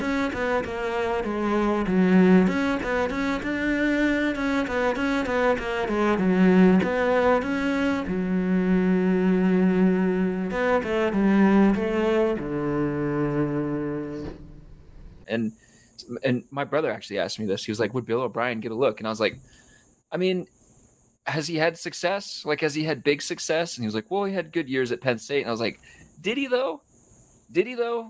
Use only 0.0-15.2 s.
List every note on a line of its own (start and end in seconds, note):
0.00 0.31 C#4
0.33 0.64 B3
0.64 1.23 A#3
1.23 1.85 G#3
1.87 2.47 F#3
2.47 2.78 C#4
2.83 3.10 B3
3.10 3.40 C#4
3.42 4.35 D4
4.35 4.66 C#4
4.67 4.95 B3
4.95 5.25 C#4
5.25 5.56 B3
5.58 5.88 A#3
5.88 6.18 G#3
6.18 6.80 F#3
6.83 7.42 B3
7.42 8.04 C#4
8.07 10.51 F#3
10.51 10.82 B3
10.83 11.12 A3
11.12 11.74 G3
11.75 12.37 A3
12.39 14.24 D3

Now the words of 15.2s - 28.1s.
And and my brother actually asked me this. He was like, "Would Bill O'Brien get a look?" And I was like, "I mean." has he had success? Like, has he had big success? And he was like, well, he had good years at Penn State. And I was like, did he though? Did he though?